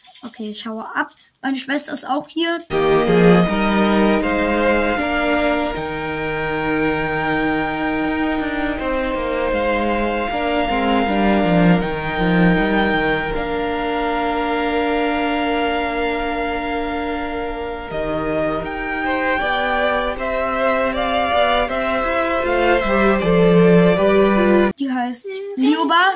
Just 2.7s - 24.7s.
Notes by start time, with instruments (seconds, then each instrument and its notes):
2.70 cello D#3, viola A#3, violin G4 D#5
3.06 cello F3, violin G#4
3.47 cello G3, viola D#4, violin A#4
4.21 cello G#3, violin C5 F5
4.97 cello A#3, viola D4, violin A#4
5.74 cello D#3, viola D#4, violin G5
8.04 cello D#4
8.39 cello D4
8.78 cello C4, violin C5
9.14 cello A#3
9.51 cello G#3, violin F5
10.30 cello A#3, viola D4, violin A#4
10.69 cello G#3, viola C4
11.06 cello G3, viola D4
11.43 cello F3
11.80 cello D#3, viola D#4, violin G5
12.19 cello F3
12.59 cello G3
12.93 cello D#3
13.34 cello A#3, viola D4, violin F5
17.88 cello D#3, viola G4, violin D#5
18.61 cello D#4, violin G5
19.04 violin C5
19.39 cello B3, violin D5
20.16 cello C4, violin C5 E5
20.93 violin D5 F5
21.33 cello B3
21.67 cello C4, violin C5 E5
22.03 cello E4
22.41 cello A3, viola F4, violin F5
22.80 cello G3, violin E5
22.87 viola G4
23.19 cello F3, viola A4, violin D5
23.96 cello G3, viola G4, violin B4
24.36 viola F4